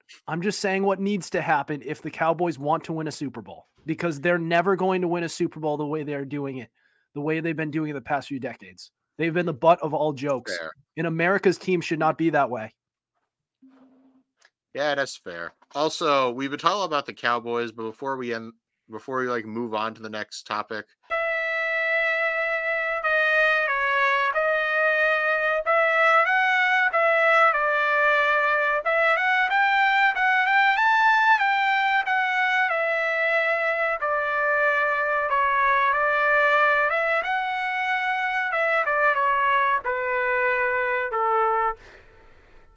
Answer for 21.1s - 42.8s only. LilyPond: \new Staff \with { instrumentName = "trumpet" } { \time 4/4 \tempo 4 = 93 e''2. dis''4 | cis''4 dis''2 e''4 | fis''4 e''4 d''2 | e''8 fis''8 g''4 fis''8 g''8 a''4 |
g''4 fis''4 e''2 | d''2 cis''4 d''4~ | d''8 e''8 fis''2 e''8 d''8 | cis''4 b'2 a'4 | }